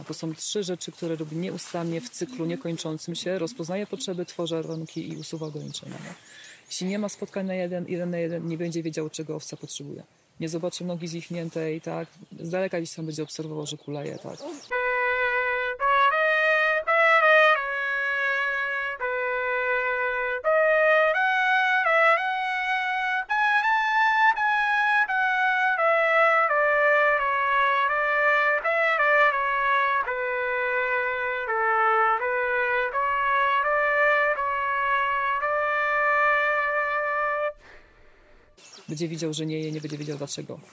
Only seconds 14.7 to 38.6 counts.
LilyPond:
\new Staff \with { instrumentName = "trumpet" } { \time 4/4 \tempo 4 = 84 b'4. cis''8 dis''4 e''8 dis''8 | cis''2 b'2 | dis''4 fis''4 e''8 fis''4. | gis''8 a''4 gis''4 fis''4 e''8~ |
e''8 d''4 cis''4 d''4 e''8 | d''8 cis''4 b'2 a'8~ | a'8 b'4 cis''4 d''4 cis''8~ | cis''4 d''2. | }